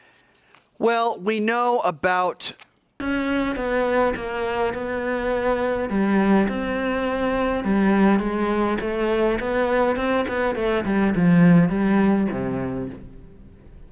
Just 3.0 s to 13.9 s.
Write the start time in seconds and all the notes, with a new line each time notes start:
3.00 C#4
3.55 B3
4.15 A#3
4.73 B3
5.89 G3
6.48 C4
7.64 G3
8.19 G#3
8.80 A3
9.39 B3
9.96 C4
10.28 B3
10.55 A3
10.85 G3
11.15 F3
11.69 G3
12.31 C3